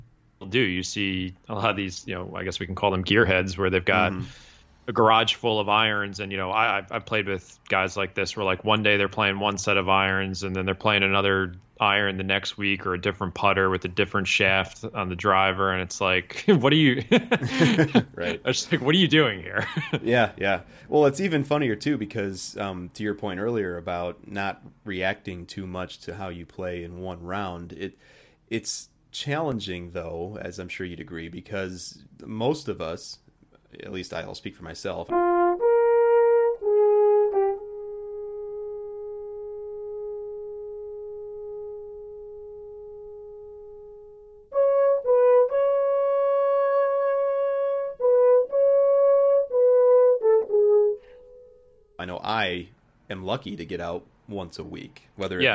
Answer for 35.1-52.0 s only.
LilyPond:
\new Staff \with { instrumentName = "horn" } { \time 4/4 \tempo 4 = 121 f'4 ais'2 gis'4~ | gis'8 g'8 gis'2.~ | gis'1~ | gis'1~ |
gis'2. cis''4 | b'4 cis''2.~ | cis''2 b'4 cis''4~ | cis''4 b'4. a'8 gis'4 | }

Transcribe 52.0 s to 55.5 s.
I know I am lucky to get out once a week, whether it yeah.